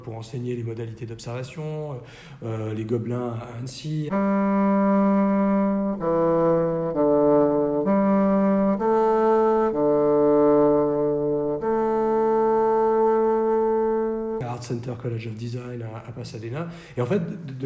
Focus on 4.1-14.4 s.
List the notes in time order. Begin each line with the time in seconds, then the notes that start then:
4.10 G3
5.99 E3
6.93 D3
7.84 G3
8.78 A3
9.72 D3
11.60 A3